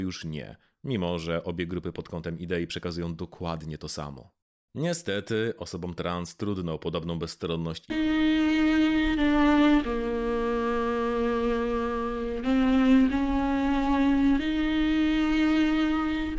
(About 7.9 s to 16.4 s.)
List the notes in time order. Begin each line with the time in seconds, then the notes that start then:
7.90 D#4
9.17 D4
9.85 A#3
12.43 C4
13.10 C#4
14.39 D#4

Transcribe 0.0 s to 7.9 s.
już nie, mimo że obie grupy pod kątem idei przekazują dokładnie to samo. Niestety, osobom trans trudno o podobną bezstronność